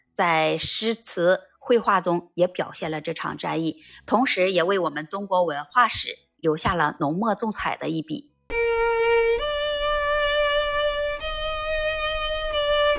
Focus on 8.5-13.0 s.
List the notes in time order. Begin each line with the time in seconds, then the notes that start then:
8.50 A#4
9.38 D5
11.20 D#5
12.53 D5